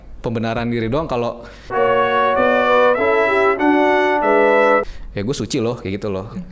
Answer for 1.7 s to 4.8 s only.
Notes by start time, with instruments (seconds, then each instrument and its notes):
1.70 tuba A#3, trombone F#4, trumpet C#5, horn C#5
2.35 tuba B3, trumpet D5
2.67 horn B4
2.94 tuba C#4, trombone E4, horn A4, trumpet E5
3.27 horn G4
3.56 trombone D4, tuba D4, horn F#4, trumpet F#5
4.21 tuba G#3, horn B4, trumpet E5